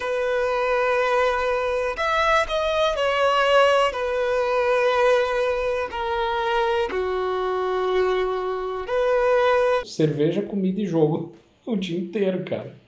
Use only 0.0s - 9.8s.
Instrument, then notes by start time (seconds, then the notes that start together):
violin
0.00 B4
1.97 E5
2.48 D#5
2.96 C#5
3.92 B4
5.91 A#4
6.90 F#4
8.86 B4